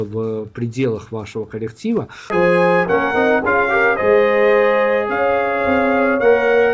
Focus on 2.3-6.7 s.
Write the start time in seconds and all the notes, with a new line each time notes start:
2.30 F3 G#4 C5 G#5
2.86 A#3 C#4 A#4 F#5
3.14 C4 D#4
3.42 C#4 F4 G#4 F5
3.69 G4 A#4
3.96 G#3 G#4 C5 D#5
5.09 C#4 C#5 F5
5.65 C4
6.20 A#3 A#4 F#5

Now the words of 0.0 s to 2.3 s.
в пределах вашего коллектива.